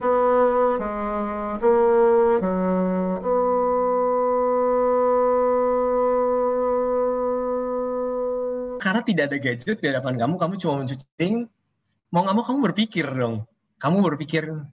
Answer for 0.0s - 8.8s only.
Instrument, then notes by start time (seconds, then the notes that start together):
bassoon
0.00 B3
0.79 G#3
1.61 A#3
2.40 F#3
3.21 B3